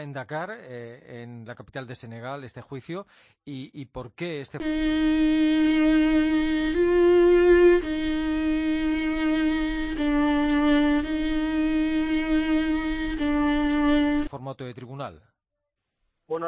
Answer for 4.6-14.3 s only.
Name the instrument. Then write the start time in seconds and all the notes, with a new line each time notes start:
viola
4.60 D#4
6.74 F4
7.81 D#4
9.97 D4
11.03 D#4
13.18 D4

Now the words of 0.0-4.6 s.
en Dakar, eh, en la capital de Senegal, este juicio y, por qué este